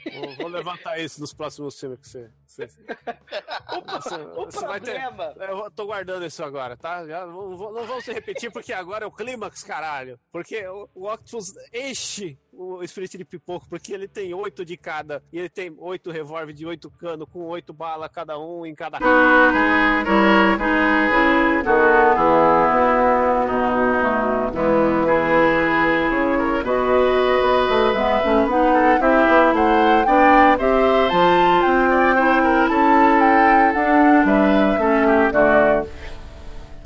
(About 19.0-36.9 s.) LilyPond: <<
  \new Staff \with { instrumentName = "flute" } { \time 4/4 \tempo 4 = 114 b'2 cis''4 b'4~ | b'4 a'4 gis'4 fis'4~ | fis'2~ fis'8 e'4 b'8~ | b'4. cis''4 dis''4.~ |
dis''4 e''4 fis''4 e''4 | fis''4 g''4 e''4 a''4 | g''2 a''4 g''4 | fis''4 e''2 d''4 | }
  \new Staff \with { instrumentName = "oboe" } { \time 4/4 fis'4 gis'4 ais'4 gis'4~ | gis'4 fis'4 e'2~ | e'8 dis'2 b4 gis'8~ | gis'2 ais'8 b'4.~ |
b'2~ b'8 a'8 g'4 | c''4 d''4 c''2~ | c''8 d''8 c''8 ais'8 a'2~ | a'4 b'4 a'8 g'8 fis'4 | }
  \new Staff \with { instrumentName = "clarinet" } { \time 4/4 dis'2 e'4 dis'4 | e'4 b2.~ | b4. a4 gis4 e'8~ | e'2~ e'8 fis'4.~ |
fis'4 b8 cis'8 dis'4 e'4~ | e'4 d'4 g'4 f'4~ | f'4 e'2. | d'2 cis'4 a4 | }
  \new Staff \with { instrumentName = "bassoon" } { \time 4/4 b4 gis4 g4 gis4 | cis4 dis4 e4 b4~ | b8 b,2 e4.~ | e4. cis4 b,4. |
b8 a8 gis8 a8 b4 c'8 b8 | a4 b4 c'4 f4 | c'2 cis'2 | d'4 g4 a4 d4 | }
>>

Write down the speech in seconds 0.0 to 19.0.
Vou, vou levantar isso nos próximos filmes que você. você- você- o você vai ter- problema- Eu tô guardando isso agora, tá? Já, não, não vamos se repetir, porque agora é o clímax, caralho. Porque o, o Octopus enche o espírito de pipoco, porque ele tem oito de cada, e ele tem oito revólver de oito cano, com oito balas cada um em cada